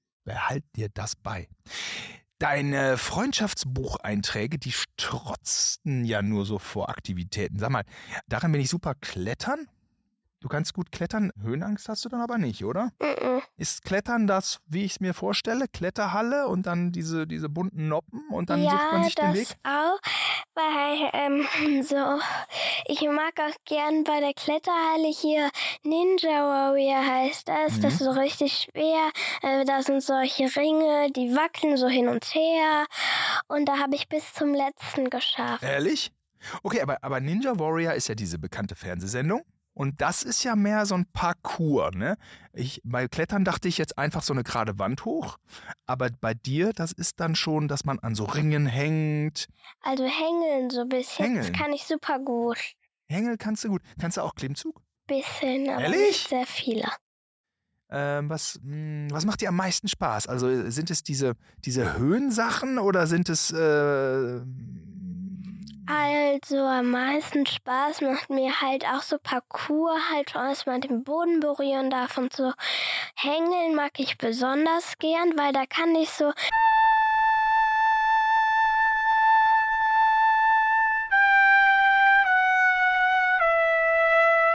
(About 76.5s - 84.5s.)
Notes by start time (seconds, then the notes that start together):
76.50 A5
81.10 G5
82.25 F#5
83.40 E5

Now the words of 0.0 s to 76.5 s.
Behalt dir das bei. Deine Freundschaftsbucheinträge, die strotzten ja nur so vor Aktivitäten. Sag mal, darin bin ich super klettern? Du kannst gut klettern, Höhenangst hast du dann aber nicht, oder? Mhm. Ist Klettern das, wie ich es mir vorstelle, Kletterhalle und dann diese, diese bunten Noppen und dann sucht man ja, sich den das Weg? auch, weil ähm, so, ich mag auch gern bei der Kletterhalle hier Ninja Warrior heißt das. Mhm. Das ist so richtig schwer. Äh, da sind solche Ringe, die wackeln so hin und her. Und da habe ich bis zum letzten geschafft. Ehrlich? Okay, aber, aber Ninja Warrior ist ja diese bekannte Fernsehsendung. Und das ist ja mehr so ein Parcours, ne? Ich, bei Klettern dachte ich jetzt einfach so eine gerade Wand hoch. Aber bei dir, das ist dann schon, dass man an so Ringen hängt. Also hängeln so ein bisschen. Hängeln? Das kann ich super gut. Hängel kannst du gut. Kannst du auch Klimmzug? Bisschen, aber Ehrlich? nicht sehr viele. Ähm, was, mh, was macht dir am meisten Spaß? Also äh, sind es diese, diese Höhensachen oder sind es äh, Also am meisten Spaß macht mir halt auch so Parcours, halt, dass man den Boden berühren darf und so. Hängeln mag ich besonders gern, weil da kann ich so,